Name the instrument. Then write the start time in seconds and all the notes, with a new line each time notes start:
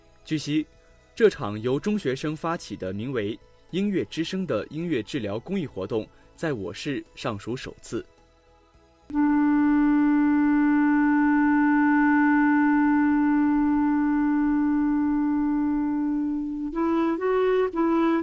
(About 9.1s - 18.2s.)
clarinet
9.10 D4
16.72 E4
17.17 F#4
17.73 E4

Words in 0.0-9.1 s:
据悉，这场由中学生发起的名为“音乐之声”的音乐治疗公益活动，在我市尚属首次。